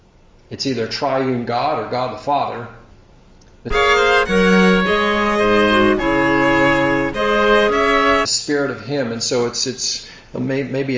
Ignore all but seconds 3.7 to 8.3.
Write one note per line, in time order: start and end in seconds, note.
3.70 4.26 A#3
3.70 4.26 G#4
3.70 3.96 C#5
3.70 4.25 F5
3.96 4.25 C5
4.25 4.85 F#3
4.25 4.85 A#4
4.25 5.38 C#5
4.25 4.82 F#5
4.85 5.41 G#3
4.85 5.70 G#4
4.85 5.98 D#5
5.38 5.98 G#2
5.38 5.95 C5
5.70 5.98 F#4
5.97 7.12 C#3
5.97 7.13 E4
5.97 7.12 G#4
5.97 7.12 C#5
7.12 7.68 G#3
7.12 8.25 G#4
7.12 7.70 C5
7.12 7.71 D#5
7.68 8.25 C#4
7.68 8.25 C#5
7.68 8.25 E5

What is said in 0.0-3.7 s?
it's either triune God or God the Father. The